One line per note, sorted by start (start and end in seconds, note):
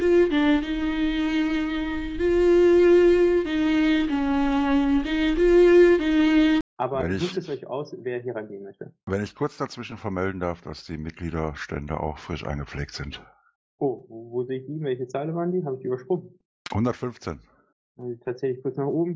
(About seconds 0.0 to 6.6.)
0.00 0.30 F4
0.30 0.62 D4
0.62 2.18 D#4
2.18 3.45 F4
3.45 4.08 D#4
4.09 5.03 C#4
5.04 5.36 D#4
5.37 5.99 F4
5.99 6.61 D#4